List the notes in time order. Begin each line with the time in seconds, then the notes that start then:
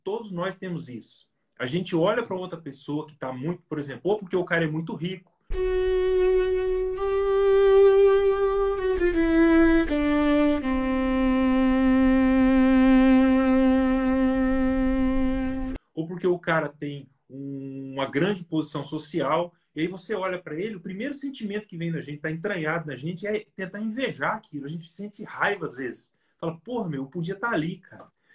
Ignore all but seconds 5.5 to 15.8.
5.54 F#4
6.97 G4
8.79 F#4
8.99 F4
9.14 E4
9.88 D4
10.61 C4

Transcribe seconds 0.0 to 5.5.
Todos nós temos isso. A gente olha para outra pessoa que está muito, por exemplo, ou porque o cara é muito rico,